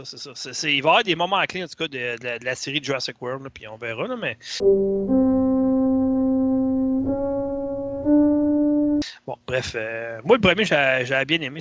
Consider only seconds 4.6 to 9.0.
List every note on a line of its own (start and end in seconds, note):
4.60 5.07 G3
5.07 7.04 C4
7.05 8.03 C#4
8.03 9.01 D4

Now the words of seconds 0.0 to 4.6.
C'est ça. il va y avoir des moments clés, en tout cas, de, la série Jurassic World, puis on verra, mais